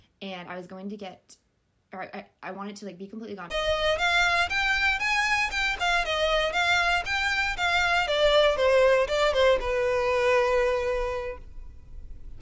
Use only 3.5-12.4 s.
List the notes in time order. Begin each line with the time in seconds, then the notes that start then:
3.50 D#5
3.98 F5
4.49 G5
4.99 G#5
5.51 G5
5.79 F5
6.05 D#5
6.52 F5
7.05 G5
7.57 F5
8.07 D5
8.56 C5
9.07 D5
9.33 C5
9.60 B4